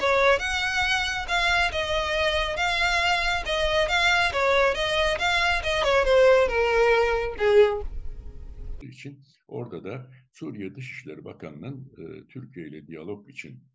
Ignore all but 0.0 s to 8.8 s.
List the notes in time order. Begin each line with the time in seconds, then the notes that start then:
0.00 C#5
0.39 F#5
1.27 F5
1.71 D#5
2.56 F5
3.45 D#5
3.88 F5
4.32 C#5
4.74 D#5
5.18 F5
5.63 D#5
5.83 C#5
6.05 C5
6.48 A#4
7.38 G#4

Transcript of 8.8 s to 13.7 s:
için. Orada da Suriye Dışişleri Bakanı'nın e, Türkiye ile diyalog için